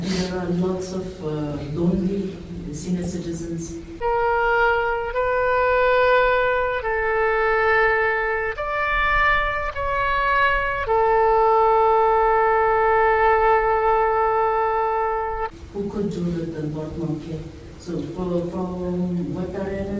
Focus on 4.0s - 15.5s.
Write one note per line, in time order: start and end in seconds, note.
4.00 5.13 A#4
5.13 6.82 B4
6.82 8.55 A4
8.56 9.72 D5
9.74 10.87 C#5
10.87 15.48 A4